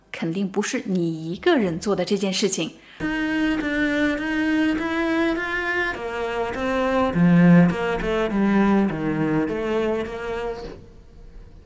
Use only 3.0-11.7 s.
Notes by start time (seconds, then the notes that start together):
3.00 D#4
3.60 D4
4.18 D#4
4.78 E4
5.36 F4
5.94 A#3
6.54 C4
7.14 F3
7.70 A#3
8.01 A3
8.30 G3
8.90 D#3
9.48 A3
10.05 A#3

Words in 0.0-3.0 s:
肯定不是你一个人做的这件事情，